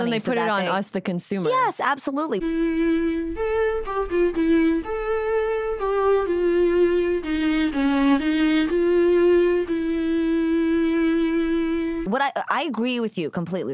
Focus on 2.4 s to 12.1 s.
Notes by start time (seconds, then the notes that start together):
2.40 E4
3.35 A4
3.85 G4
4.09 F4
4.34 E4
4.84 A4
5.79 G4
6.26 F4
7.23 D#4
7.72 C#4
8.19 D#4
8.68 F4
9.68 E4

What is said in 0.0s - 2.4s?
then they so put it on they- us, the consumer. Yes, absolutely.